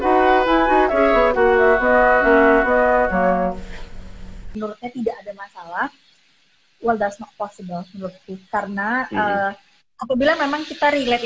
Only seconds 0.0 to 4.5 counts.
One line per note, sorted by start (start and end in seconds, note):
0.00 0.46 D#4
0.00 0.45 F#4
0.00 0.88 B4
0.00 0.44 F#5
0.45 0.66 E4
0.45 0.68 E4
0.45 0.88 G#5
0.66 0.91 D#4
0.66 0.88 F#4
0.88 1.13 C#4
0.88 1.32 G#4
0.88 1.33 C#5
0.88 1.32 E5
1.13 1.35 B3
1.32 1.78 A#3
1.32 1.76 F#4
1.32 3.55 F#4
1.32 1.55 F#5
1.58 1.80 E5
1.78 2.22 B3
1.78 2.20 B3
1.78 2.22 D#5
2.20 2.63 A#3
2.20 2.64 C#4
2.20 2.66 E5
2.63 3.07 B3
2.63 3.09 B3
2.63 3.09 D#5
3.09 3.55 F#3
3.09 3.54 A#3
3.09 3.53 C#5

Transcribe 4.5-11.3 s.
menurutnya tidak ada masalah well that's not possible menurutku. Karena hmm. uh, apabila memang kita relate